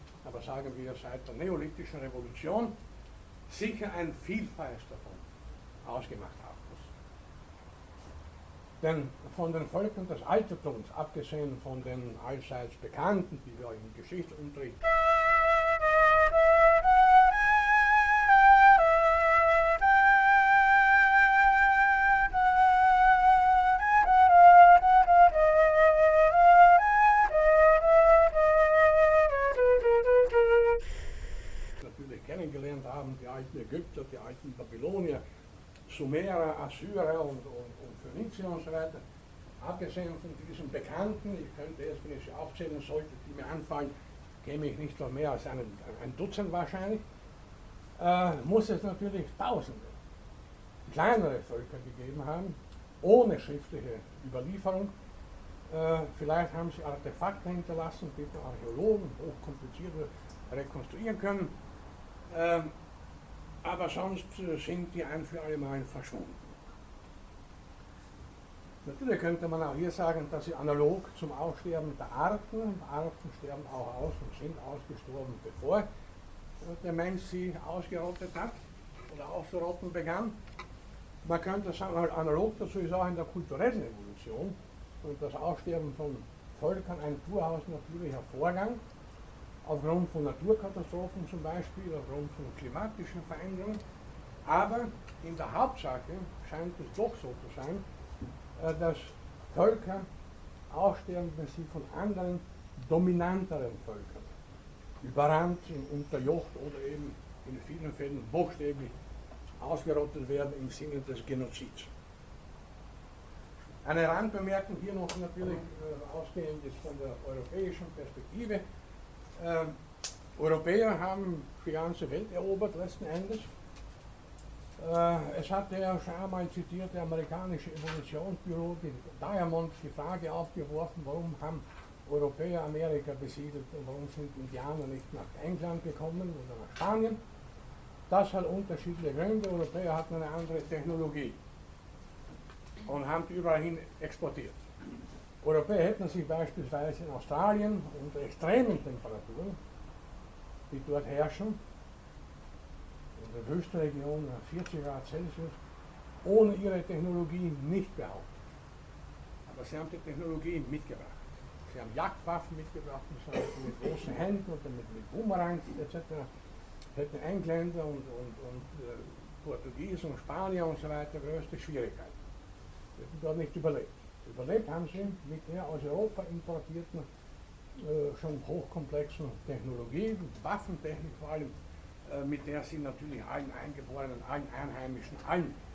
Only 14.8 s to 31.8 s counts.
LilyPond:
\new Staff \with { instrumentName = "flute" } { \time 4/4 \tempo 4 = 120 e''2 dis''4 e''4 | fis''4 gis''2 g''4 | e''2 g''2~ | g''2. fis''4~ |
fis''2 gis''8 fis''8 f''4 | fis''8 f''8 dis''2 f''4 | gis''4 dis''4 e''4 dis''4~ | dis''4 cis''8 b'8 ais'8 b'8 ais'4 | }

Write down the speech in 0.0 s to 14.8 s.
aber sagen wir seit der neolithischen Revolution, sicher ein Vielfaches davon ausgemacht haben muss. Denn von den Völkern des Altertums, abgesehen von den allseits bekannten, die wir im Geschichtsunterricht